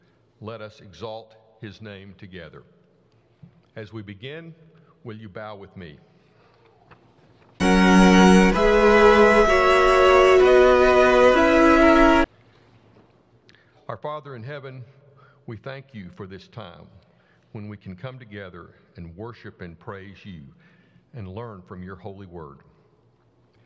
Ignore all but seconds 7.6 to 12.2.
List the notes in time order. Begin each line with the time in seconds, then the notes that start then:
7.60 F#3 C#4 A#4 F#5
8.52 G#3 G#4 B4 E5
9.46 A#3 F#4 C#5
10.38 B3 B4 D#5
11.32 C#4 E4 E5
11.80 A#4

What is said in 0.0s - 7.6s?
Let us exalt his name together. As we begin, will you bow with me?